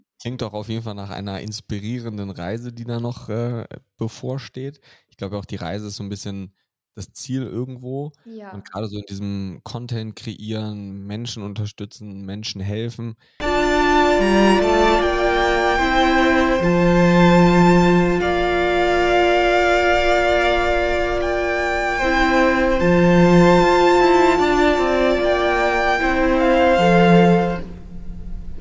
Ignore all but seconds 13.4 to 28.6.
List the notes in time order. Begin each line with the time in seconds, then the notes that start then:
13.40 D4 F4 D5 A5
14.18 G3 A#5
14.59 A3 A5
15.00 A#3 G5
15.78 C4 E4 C5
16.60 F3 F4 A5
18.20 A#3 D5 F5
21.21 G5
21.98 C4 E4 C5
22.79 F3 F4 A5
23.61 F4
23.99 E4
24.38 D4 D5
24.78 C4
25.19 A#3 G5
25.98 C4 E4 C5
26.39 F5
26.77 F3 A4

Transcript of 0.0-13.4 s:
klingt doch auf jeden Fall nach einer inspirierenden Reise, die da noch äh, bevorsteht. Ich glaube auch, die Reise ist so ein bisschen das Ziel irgendwo. Ja. Und gerade so in diesem Content kreieren, Menschen unterstützen, Menschen helfen.